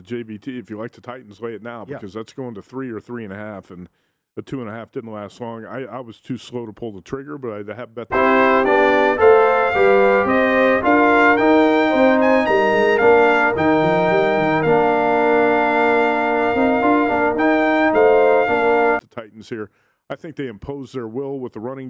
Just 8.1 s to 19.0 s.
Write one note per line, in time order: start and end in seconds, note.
8.10 8.67 C4
8.10 8.64 E4
8.10 9.18 G4
8.10 8.64 C5
8.64 9.19 B3
8.64 9.17 D4
8.64 9.19 D5
9.17 9.73 A3
9.17 9.71 A4
9.17 9.73 C5
9.17 10.27 F5
9.74 10.24 G3
9.74 10.81 G4
9.74 10.26 B4
10.24 10.79 C4
10.24 10.81 C5
10.24 10.82 D#5
10.81 11.38 D4
10.81 11.36 F4
10.81 11.89 A#4
10.81 11.37 F5
11.37 11.93 D#4
11.37 12.99 D#4
11.37 12.18 G5
11.89 12.48 C4
11.89 12.44 C5
12.20 12.46 G#5
12.46 12.72 G3
12.46 17.92 A#4
12.46 12.98 A#5
12.72 12.99 G#3
12.98 13.55 A#3
12.98 13.54 D4
12.98 13.52 F5
13.56 13.82 D#3
13.56 14.65 D#4
13.56 14.62 G5
13.82 14.10 F3
14.10 14.37 G3
14.37 14.64 D#3
14.62 16.54 A#3
14.62 16.56 D4
14.62 17.35 F5
16.54 16.81 C4
16.54 16.81 D#4
16.81 17.08 D4
16.81 17.07 F4
17.07 17.35 A#3
17.07 17.35 D4
17.35 17.89 D#4
17.35 18.46 D#4
17.35 17.92 G5
17.93 18.47 A3
17.93 18.48 C5
17.93 18.99 F5
18.46 18.99 A#3
18.46 18.99 D4
18.46 18.99 A#4